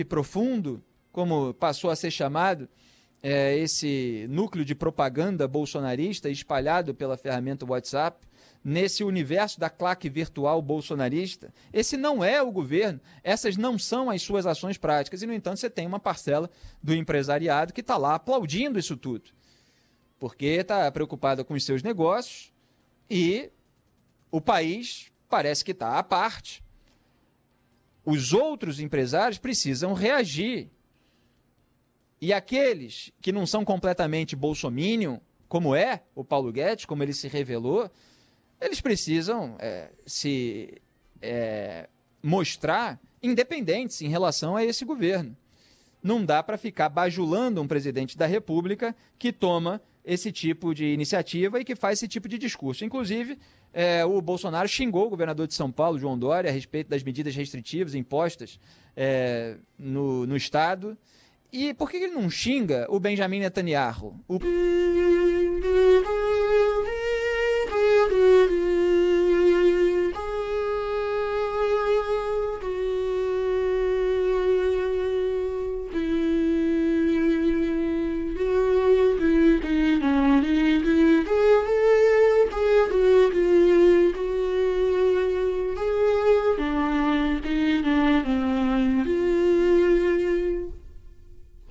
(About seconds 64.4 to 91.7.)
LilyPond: \new Staff \with { instrumentName = "viola" } { \time 4/4 \tempo 4 = 73 f'4. fis'8 gis'4 ais'4 | gis'8 fis'8 f'2 gis'4~ | gis'2 fis'2~ | fis'2 e'2~ |
e'4 fis'4 e'8 dis'8 cis'8 dis'8 | e'8 gis'8 a'4 gis'8 fis'8 f'4 | fis'2 gis'4 d'4 | dis'8 d'8 c'4 f'2 | }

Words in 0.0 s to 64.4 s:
profundo, como passou a ser chamado, é, esse núcleo de propaganda bolsonarista espalhado pela ferramenta WhatsApp, nesse universo da claque virtual bolsonarista, esse não é o governo, essas não são as suas ações práticas. E, no entanto, você tem uma parcela do empresariado que está lá aplaudindo isso tudo. Porque está preocupada com os seus negócios e o país parece que está à parte. Os outros empresários precisam reagir. E aqueles que não são completamente bolsominion, como é o Paulo Guedes, como ele se revelou, eles precisam é, se é, mostrar independentes em relação a esse governo. Não dá para ficar bajulando um presidente da República que toma esse tipo de iniciativa e que faz esse tipo de discurso. Inclusive, é, o Bolsonaro xingou o governador de São Paulo, João Dória, a respeito das medidas restritivas impostas é, no, no Estado. E por que ele não xinga o Benjamin Netanyahu, o